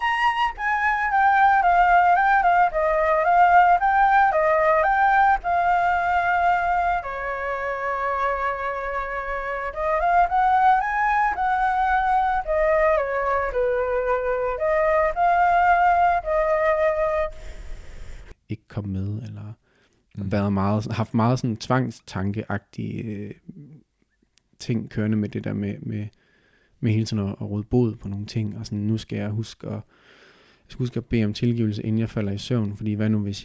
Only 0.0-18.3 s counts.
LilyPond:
\new Staff \with { instrumentName = "flute" } { \time 4/4 \tempo 4 = 111 ais''4 gis''4 g''4 f''4 | g''8 f''8 dis''4 f''4 g''4 | dis''4 g''4 f''2~ | f''4 cis''2.~ |
cis''2 dis''8 f''8 fis''4 | gis''4 fis''2 dis''4 | cis''4 b'2 dis''4 | f''2 dis''2 | }